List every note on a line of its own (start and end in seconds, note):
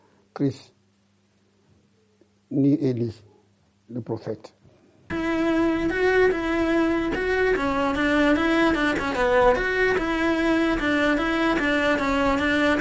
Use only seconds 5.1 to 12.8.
5.10 5.89 E4
5.89 6.30 F#4
6.31 7.12 E4
7.14 7.55 F#4
7.56 7.95 C#4
7.95 8.35 D4
8.35 8.74 E4
8.74 8.95 D4
8.99 9.15 C#4
9.15 9.55 B3
9.55 9.96 F#4
9.97 10.78 E4
10.79 11.17 D4
11.17 11.58 E4
11.59 11.98 D4
11.98 12.39 C#4
12.39 12.79 D4